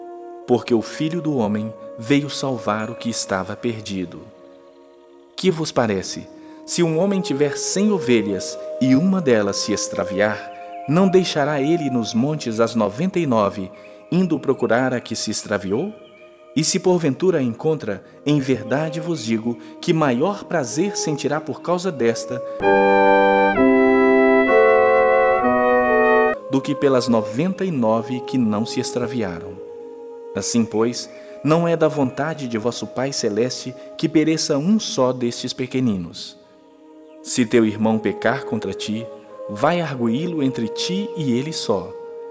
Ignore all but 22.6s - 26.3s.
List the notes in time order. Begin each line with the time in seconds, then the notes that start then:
22.60 G3 D4 B4 G5
23.53 C4 E4 G4 E5
24.46 A3 F#4 C5
25.41 B3 B4 D#5
25.86 A4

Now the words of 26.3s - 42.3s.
do que pelas noventa e nove que não se extraviaram. Assim, pois, não é da vontade de vosso Pai Celeste que pereça um só destes pequeninos. Se teu irmão pecar contra ti, vai arguí-lo entre ti e ele só.